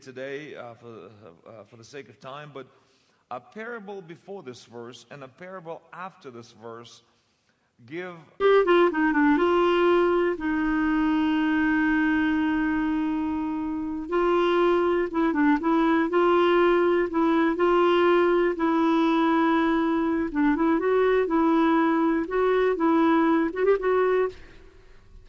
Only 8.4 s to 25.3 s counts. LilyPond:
\new Staff \with { instrumentName = "clarinet" } { \time 4/4 \tempo 4 = 121 g'8 f'8 dis'8 d'8 f'2 | dis'1~ | dis'2.~ dis'8 f'8~ | f'4. e'8 d'8 e'4 f'8~ |
f'4. e'4 f'4.~ | f'8 e'2.~ e'8 | d'8 e'8 fis'4 e'2 | fis'4 e'4. fis'16 g'16 fis'4 | }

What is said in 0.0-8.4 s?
today uh, for, uh, for the sake of time, but a parable before this verse and a parable after this verse give